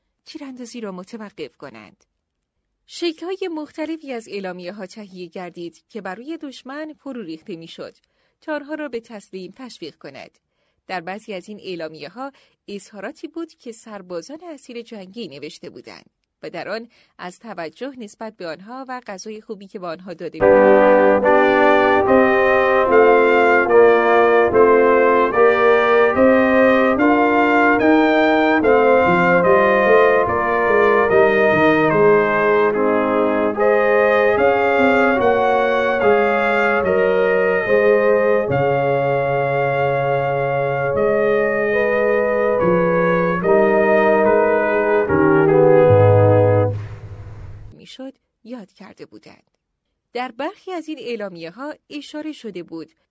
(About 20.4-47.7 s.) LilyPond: <<
  \new Staff \with { instrumentName = "trumpet" } { \time 4/4 \tempo 4 = 73 g'4 d''4 dis''4 f''4 | d''4 c''4 d''4 dis''4 | f''4 g''4 f''4 dis''4 | d''4 dis''4 c''4 gis'4 |
dis''4 f''4 fis''4 f''4 | dis''2 f''2~ | f''4 dis''2 cis''4 | dis''4 b'4 ais'8 gis'4. | }
  \new Staff \with { instrumentName = "horn" } { \time 4/4 d'4 g'2 f'4~ | f'2 ais'4 c''4 | ais'2 c''2 | ais'2 gis'4 dis'4 |
c''4 cis''2.~ | cis''4 c''4 cis''2~ | cis''2 b'2 | ais'4. gis'8 g'4 dis'4 | }
  \new Staff \with { instrumentName = "trombone" } { \time 4/4 b4 d'4 c'2 | ais4 c'4 g'2 | f'4 dis'4 c'4 f'4~ | f'4 dis'2 c'4 |
gis'2 fis'4 gis'4 | ais'4 gis'2.~ | gis'1 | dis'2 cis'8 b4. | }
  \new Staff \with { instrumentName = "tuba" } { \time 4/4 g4 b4 c'4 a4 | ais4 a4 ais4 c'4 | d'4 dis'4 a8 f8 g8 a8 | ais8 gis8 g8 dis8 gis2~ |
gis4 cis'8 c'8 ais4 gis4 | fis4 gis4 cis2~ | cis4 gis2 f4 | g4 gis4 dis4 gis,4 | }
>>